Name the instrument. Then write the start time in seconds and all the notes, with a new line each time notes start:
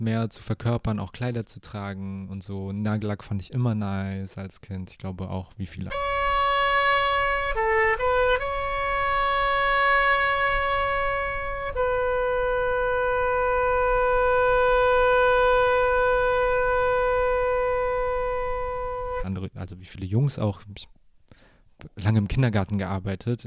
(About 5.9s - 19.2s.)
oboe
5.90 C#5
7.55 A4
7.98 B4
8.39 C#5
11.75 B4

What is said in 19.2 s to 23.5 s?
andere, also wie viele Jungs auch. Ich lange im Kindergarten gearbeitet,